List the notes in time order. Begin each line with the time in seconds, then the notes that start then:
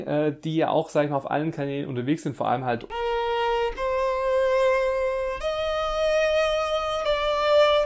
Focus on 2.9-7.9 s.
2.90 A#4
3.76 C5
5.40 D#5
7.04 D5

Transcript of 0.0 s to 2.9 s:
äh, die ja auch, sag ich mal, auf allen Kanälen unterwegs sind, vor allem halt